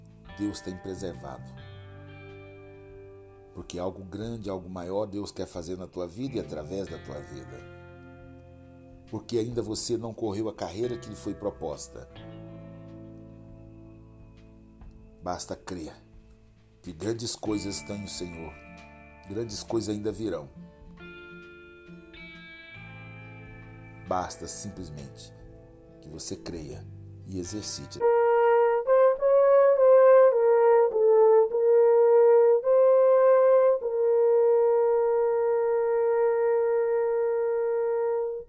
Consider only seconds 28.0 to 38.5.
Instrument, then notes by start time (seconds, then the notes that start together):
horn
28.00 A#4
28.86 C5
29.18 C#5
29.76 C5
30.32 A#4
30.91 A4
31.50 A#4
32.63 C5
33.81 A#4